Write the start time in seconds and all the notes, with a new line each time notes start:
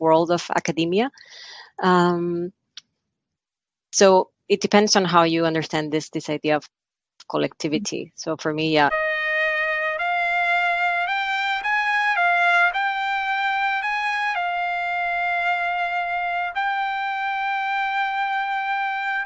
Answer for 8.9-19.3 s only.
8.90 D#5
9.98 F5
11.07 G5
11.63 G#5
12.16 F5
12.73 G5
13.82 G#5
14.35 F5
16.54 G5